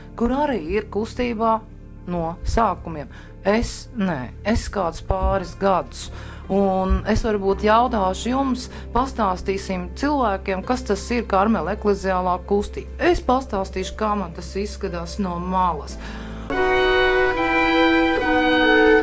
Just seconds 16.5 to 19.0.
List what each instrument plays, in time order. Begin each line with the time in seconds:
16.50 double bass D#4, clarinet F#4, viola B4, oboe F#5
17.33 clarinet E4, double bass E4, oboe G5
18.20 double bass B3, clarinet D#4, oboe F#5
18.61 viola A4